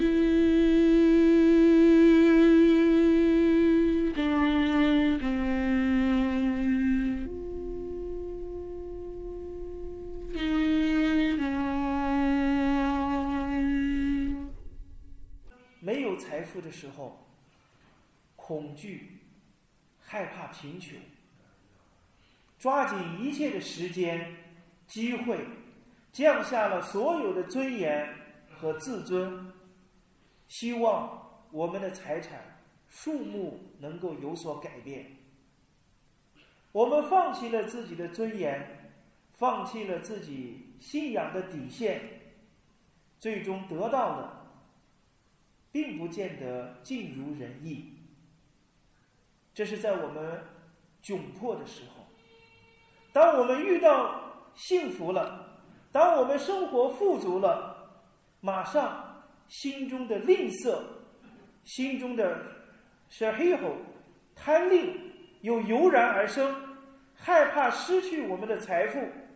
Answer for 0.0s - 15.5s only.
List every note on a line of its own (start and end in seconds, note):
0.00 4.14 E4
4.16 5.19 D4
5.20 7.26 C4
7.26 10.35 F4
10.35 11.38 D#4
11.38 14.48 C#4